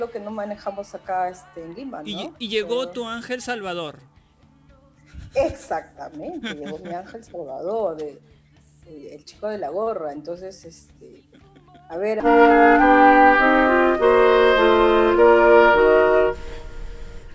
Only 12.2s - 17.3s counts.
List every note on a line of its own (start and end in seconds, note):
12.20 12.79 A#3
12.20 13.38 D4
12.20 12.49 A#4
12.20 12.78 F5
12.49 12.78 G#4
12.78 13.37 B3
12.78 13.97 G4
12.78 13.36 G5
13.37 13.97 C4
13.37 13.67 D#4
13.37 15.14 D#5
13.67 13.97 F4
13.98 14.55 A#3
13.98 14.57 F#4
13.98 15.17 C5
14.55 15.14 A3
14.55 15.73 F4
15.15 15.73 A#3
15.15 16.35 A#4
15.15 15.75 D5
15.73 16.31 D#3
15.73 16.32 F#4
15.73 16.34 D#5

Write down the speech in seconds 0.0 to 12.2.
lo que no manejamos acá este, en Lima, ¿no? Y, y llegó Pero- tu ángel Salvador. Exactamente, llegó mi ángel Salvador, de- el chico de la gorra. Entonces, este, a ver,